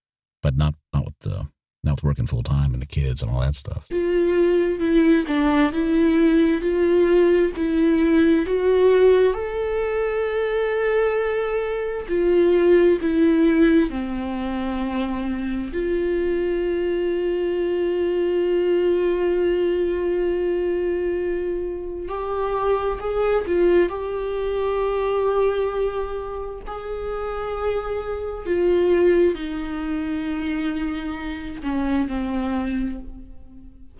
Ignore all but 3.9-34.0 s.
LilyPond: \new Staff \with { instrumentName = "viola" } { \time 4/4 \tempo 4 = 66 f'4 e'8 d'8 e'4 f'4 | e'4 fis'4 a'2~ | a'4 f'4 e'4 c'4~ | c'4 f'2.~ |
f'1 | g'4 gis'8 f'8 g'2~ | g'4 gis'2 f'4 | dis'2~ dis'8 cis'8 c'4 | }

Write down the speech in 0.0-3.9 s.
but not not with the not with working full time and the kids and all that stuff.